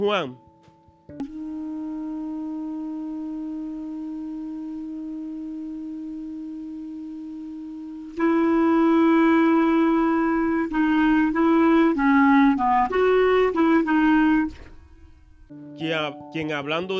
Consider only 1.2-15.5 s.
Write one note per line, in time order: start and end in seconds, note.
1.20 8.15 D#4
8.16 10.69 E4
10.70 11.32 D#4
11.32 11.94 E4
11.94 12.56 C#4
12.56 12.88 B3
12.89 13.52 F#4
13.53 13.83 E4
13.83 14.47 D#4